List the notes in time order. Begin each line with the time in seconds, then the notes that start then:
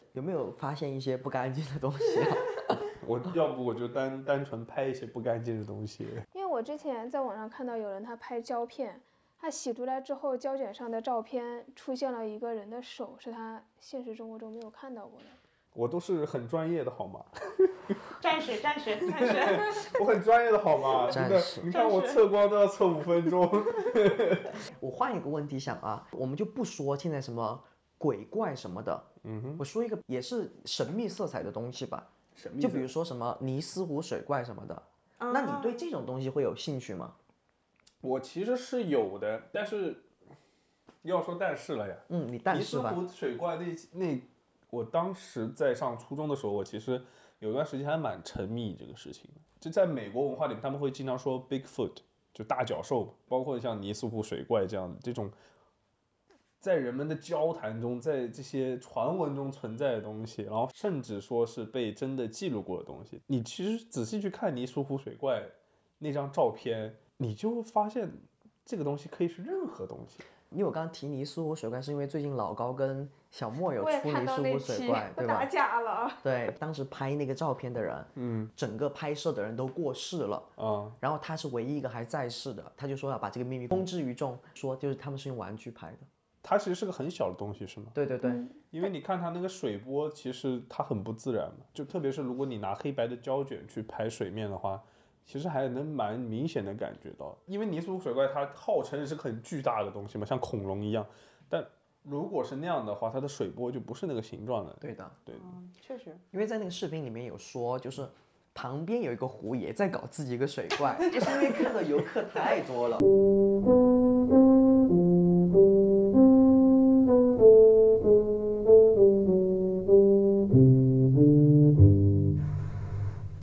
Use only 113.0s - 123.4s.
113.00 G3
113.65 B3
114.30 C4
114.88 F3
115.52 G3
116.12 C4
117.07 B3
117.38 A3
118.03 G#3
118.65 A3
118.95 G3
119.26 F#3
119.86 G3
120.52 C3
121.14 D3
121.77 G2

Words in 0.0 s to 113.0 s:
有没有发现一些不干净的东西、啊？我要不我就单单纯拍一些不干净的东西。因为我之前在网上看到有人他拍胶片，他洗出来之后，胶卷上的照片出现了一个人的手，是他现实生活中没有看到过的。我都是很专业的好吗？战士，战士，战士。我很专业的好吗？真的战士，你看我测光都要测五分钟。我换一个问题想啊，我们就不说现在什么鬼怪什么的，嗯哼，我说一个也是神秘色彩的东西吧，神秘就比如说什么尼斯湖水怪什么的，那你对这种东西会有兴趣吗？我其实是有的，但是要说但是了呀。嗯，你但是尼斯，湖水怪那那，我当时在上初中的时候，我其实有段时间还蛮沉迷这个事情的。就在美国文化里面，他们会经常说 Bigfoot，就大脚兽，包括像尼斯湖水怪这样的这种，在人们的交谈中，在这些传闻中存在的东西，然后甚至说是被真的记录过的东西。你其实仔细去看尼斯湖水怪那张照片，你就会发现这个东西可以是任何东西。因为我刚刚提尼斯湖水怪，是因为最近老高跟小莫有出尼斯湖水怪， 对吧打？架了。对，当时拍那个照片的人，嗯，整个拍摄的人都过世了，啊、然后他是唯一一个还在世的，他就说要把这个秘密公之于众，说就是他们是用玩具拍的。它其实是个很小的东西，是吗？对对对，因为你看它那个水波，其实它很不自然嘛。就特别是如果你拿黑白的胶卷去拍水面的话，其实还能蛮明显的感觉到。因为尼斯湖水怪它号称是很巨大的东西嘛，像恐龙一样，但如果是那样的话，它的水波就不是那个形状的。对的，对，确实，因为在那个视频里面有说，就是旁边有一个湖也在搞自己一个水怪， 就是因为看到游客太多了。